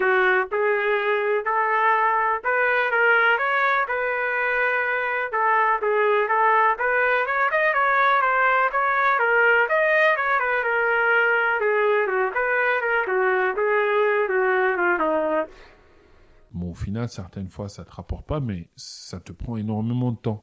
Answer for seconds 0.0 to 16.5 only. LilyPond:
\new Staff \with { instrumentName = "trumpet" } { \time 4/4 \tempo 4 = 124 fis'4 gis'2 a'4~ | a'4 b'4 ais'4 cis''4 | b'2. a'4 | gis'4 a'4 b'4 cis''8 dis''8 |
cis''4 c''4 cis''4 ais'4 | dis''4 cis''8 b'8 ais'2 | gis'4 fis'8 b'4 ais'8 fis'4 | gis'4. fis'4 f'8 dis'4 | }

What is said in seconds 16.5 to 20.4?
Bon, au final, certaines fois, ça te rapporte pas, mais ça te prend énormément de temps.